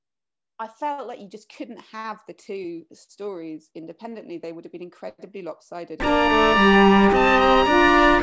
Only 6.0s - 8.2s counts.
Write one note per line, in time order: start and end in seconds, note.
6.00 6.30 A#3
6.00 6.55 D4
6.00 7.11 D5
6.00 7.13 A#5
6.30 6.56 A3
6.56 7.11 G3
6.56 7.67 G4
7.12 7.66 C4
7.12 7.65 D#5
7.12 7.39 A5
7.39 8.22 A#5
7.65 8.21 D4
7.65 8.22 F4
7.65 8.21 D5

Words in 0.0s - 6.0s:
i felt like you just couldn't have the two stories independently. They would have been incredibly lopsided.